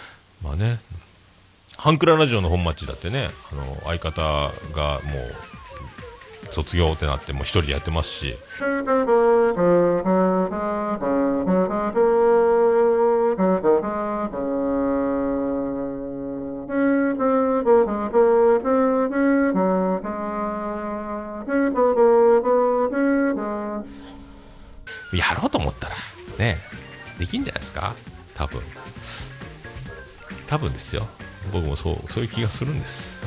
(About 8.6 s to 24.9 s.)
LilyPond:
\new Staff \with { instrumentName = "bassoon" } { \time 4/4 \tempo 4 = 126 cis'8 c'8 ais4 f4 fis4 | gis4 cis4 fis8 gis8 ais4~ | ais2 fis8 dis8 gis4 | cis1~ |
cis4 cis'4 c'4 ais8 gis8 | ais4 c'4 cis'4 fis4 | gis2. cis'8 b8 | ais4 b4 cis'4 gis4 | }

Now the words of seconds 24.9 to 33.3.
やろうと思ったら、ね、できんじゃないですか？多分。多分ですよ。僕もそう、そういう気がするんです。